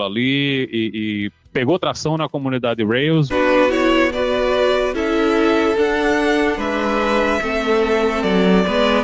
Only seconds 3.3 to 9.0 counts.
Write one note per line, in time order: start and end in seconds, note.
3.30 4.94 B3
3.30 3.69 D4
3.30 4.13 F#4
3.30 3.71 B4
3.69 4.10 E4
3.69 4.12 C#5
4.12 4.94 F#4
4.12 4.94 B4
4.12 4.94 D5
4.94 5.76 C#4
4.94 5.76 E4
4.94 6.57 A4
4.94 5.76 E5
5.77 6.57 D4
5.77 7.41 D4
5.77 6.60 F#5
6.57 7.39 G#3
6.57 7.40 B4
6.57 8.22 E5
7.41 8.23 A3
7.41 8.65 C4
7.41 8.65 A4
8.22 8.64 F#3
8.22 9.03 D5
8.66 9.03 G#3
8.66 9.03 B3
8.66 9.03 B4